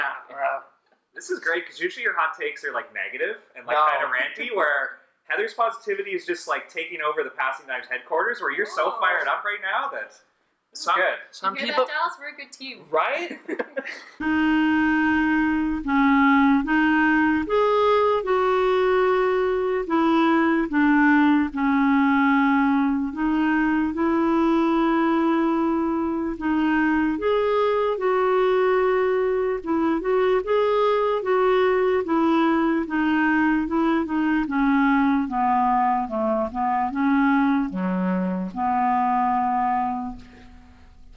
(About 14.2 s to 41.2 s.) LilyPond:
\new Staff \with { instrumentName = "clarinet" } { \time 4/4 \tempo 4 = 74 dis'2 cis'4 dis'4 | gis'4 fis'2 e'4 | d'4 cis'2 dis'4 | e'2. dis'4 |
gis'4 fis'2 e'8 fis'8 | gis'4 fis'4 e'4 dis'4 | e'8 dis'8 cis'4 b4 a8 b8 | cis'4 fis4 b2 | }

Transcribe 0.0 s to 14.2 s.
talk to me. This is great because usually your hot takes are like negative and like No. kind of ranty, where Heather's positivity is just like taking over the Passing Dimes headquarters, where you're so Oh. fired up right now that it's Some- good. some you hear people, that, Dallas? We're a good team. right?